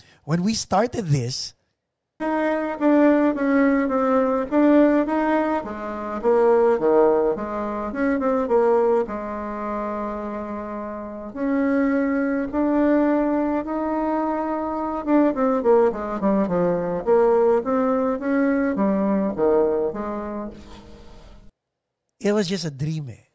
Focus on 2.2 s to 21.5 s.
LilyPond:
\new Staff \with { instrumentName = "bassoon" } { \time 4/4 \tempo 4 = 105 dis'4 d'4 cis'4 c'4 | d'4 dis'4 gis4 ais4 | dis4 gis4 cis'8 c'8 ais4 | gis1 |
cis'2 d'2 | dis'2~ dis'8 d'8 c'8 ais8 | gis8 g8 f4 ais4 c'4 | cis'4 g4 dis4 gis4 | }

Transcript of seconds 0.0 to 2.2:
when we started this,